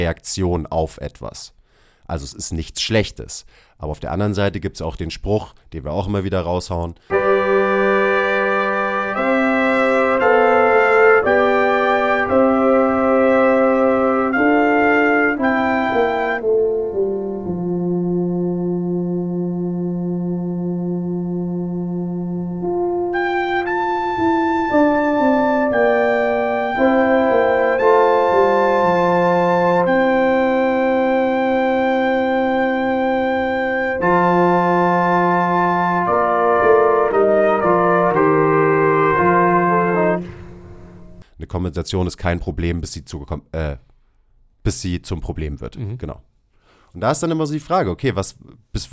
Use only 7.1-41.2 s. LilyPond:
<<
  \new Staff \with { instrumentName = "trumpet" } { \time 4/4 \tempo 4 = 58 d''2 e''4 f''4 | g''4 e''2 f''4 | g''4 a''2.~ | a''2.~ a''8 g''8 |
a''2 g''2 | a''2 g''2~ | g''2 a''2 | d''4 dis''8 d''8 c''2 | }
  \new Staff \with { instrumentName = "horn" } { \time 4/4 b'2 c''2 | d''4 c''2 a'4 | c''1~ | c''1~ |
c''4 d''2 c''4~ | c''1~ | c''1 | ais'2.~ ais'8 a'8 | }
  \new Staff \with { instrumentName = "trombone" } { \time 4/4 g'2. a'4 | g'2. f'4 | e'4 f'2.~ | f'1~ |
f'2. e'4 | f'2 e'2~ | e'2 f'2~ | f'4 dis'8 f'8 g'4 f'8. dis'16 | }
  \new Staff \with { instrumentName = "tuba" } { \time 4/4 g2 c'4 b8 a8 | b4 c'2 d'4 | c'8 ais8 a8 g8 f2~ | f2. f'4~ |
f'8 e'8 d'8 c'8 ais4 c'8 ais8 | a8 g8 f4 c'2~ | c'2 f2 | ais8 a8 g8 f8 dis4 f4 | }
>>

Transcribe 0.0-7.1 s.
Reaktion auf etwas. Also es ist nichts Schlechtes. Aber auf der anderen Seite gibt es auch den Spruch, den wir auch immer wieder raushauen,